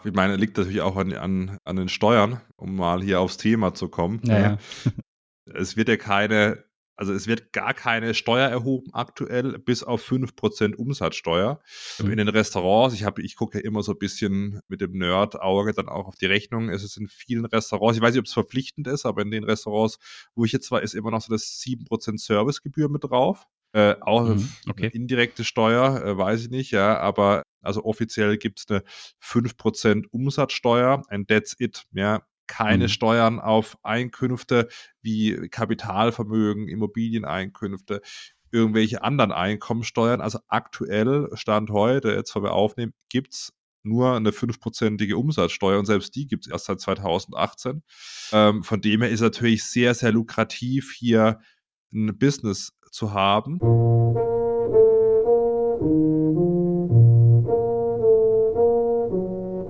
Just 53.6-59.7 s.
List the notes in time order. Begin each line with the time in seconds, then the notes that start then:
53.61 A#2
54.15 A#3
54.72 A3
55.24 A#3
55.81 D#3
56.35 F3
56.89 A#2
57.47 A#3
57.99 A3
58.55 A#3
59.10 F#3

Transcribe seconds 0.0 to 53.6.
Ich meine, liegt natürlich auch an, an, an den Steuern, um mal hier aufs Thema zu kommen. Ja, ja. Es wird ja keine also es wird gar keine Steuer erhoben aktuell, bis auf fünf Prozent Umsatzsteuer. Mhm. In den Restaurants, ich habe, ich gucke ja immer so ein bisschen mit dem Nerd-Auge dann auch auf die Rechnung. Es ist in vielen Restaurants, ich weiß nicht, ob es verpflichtend ist, aber in den Restaurants, wo ich jetzt war, ist immer noch so das sieben Prozent Servicegebühr mit drauf. Äh, auch mhm, okay. indirekte Steuer, äh, weiß ich nicht, ja, aber also offiziell gibt es eine fünf Prozent Umsatzsteuer and that's it, ja keine mhm. Steuern auf Einkünfte wie Kapitalvermögen, Immobilieneinkünfte, irgendwelche anderen Einkommensteuern. Also aktuell, Stand heute, jetzt wo wir aufnehmen, gibt's nur eine fünfprozentige Umsatzsteuer und selbst die gibt's erst seit 2018. Ähm, von dem her ist natürlich sehr, sehr lukrativ, hier ein Business zu haben.